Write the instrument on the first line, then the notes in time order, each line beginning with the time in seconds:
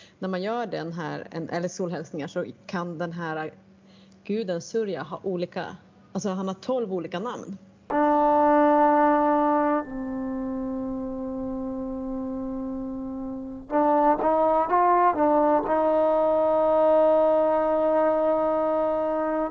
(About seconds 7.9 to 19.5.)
trombone
7.90 D4
9.84 C4
13.69 D4
14.22 D#4
14.69 F4
15.14 D4
15.66 D#4